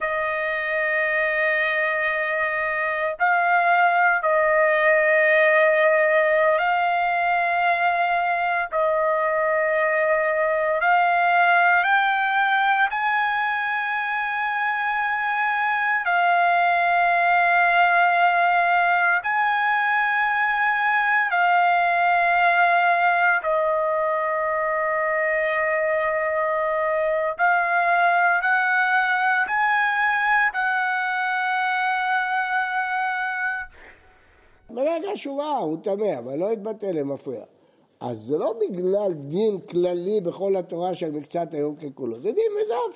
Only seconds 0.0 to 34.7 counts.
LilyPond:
\new Staff \with { instrumentName = "trumpet" } { \time 4/4 \tempo 4 = 57 dis''2. f''4 | dis''2~ dis''16 f''4.~ f''16~ | f''16 dis''2 f''4 g''8.~ | g''16 gis''2. f''8.~ |
f''2~ f''16 gis''4.~ gis''16~ | gis''16 f''2 dis''4.~ dis''16~ | dis''2 f''4 fis''4 | gis''4 fis''2. | }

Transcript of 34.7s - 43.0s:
מרגע שהוא ראה, הוא טמא, אבל לא יתבטל למפרע. אז זה לא בגלל דין כללי בכל התורה של מקצת היום ככולו, זה דין מזהב